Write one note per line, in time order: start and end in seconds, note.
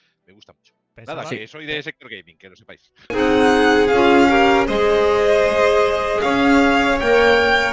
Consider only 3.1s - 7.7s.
3.10 3.90 C4
3.10 3.87 D#4
3.10 4.28 G#4
3.18 3.87 F#5
3.87 4.68 C#4
3.87 4.64 F5
3.93 4.28 F4
4.28 4.66 G4
4.28 4.67 A#4
4.66 6.22 G#3
4.66 6.96 G#4
4.66 6.20 C5
4.66 6.21 D#5
6.21 7.01 C#4
6.21 7.73 C#5
6.21 6.98 F5
7.00 7.73 A#3
7.00 7.73 A#4
7.00 7.73 G5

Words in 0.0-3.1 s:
me gusta mucho. Pensaba- Nada, que soy de Sector Gaming, que lo sepáis.